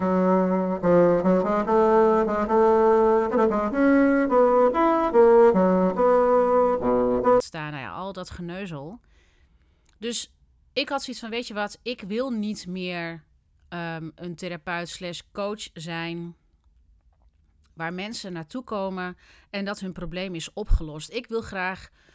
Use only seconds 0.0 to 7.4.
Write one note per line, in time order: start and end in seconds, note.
0.00 0.80 F#3
0.82 1.23 F3
1.23 1.43 F#3
1.43 1.64 G#3
1.66 2.26 A3
2.26 2.46 G#3
2.47 3.30 A3
3.30 3.46 A3
3.30 3.36 B3
3.50 3.70 G#3
3.71 4.29 C#4
4.29 4.70 B3
4.73 5.12 E4
5.12 5.53 A#3
5.53 5.94 F#3
5.95 6.77 B3
6.80 7.21 B2
7.23 7.40 B3